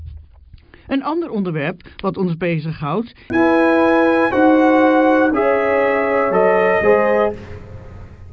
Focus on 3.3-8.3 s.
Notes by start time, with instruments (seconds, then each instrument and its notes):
3.30 tuba E4, trombone E4, horn B4, trumpet G#5
4.31 tuba D#4, trombone F#4, horn C5, trumpet F#5
5.31 tuba C#4, trombone G#4, horn C#5, trumpet E5
6.30 tuba F#3, trombone A4, trumpet D#5
6.81 tuba G#3, trombone G#4, horn C5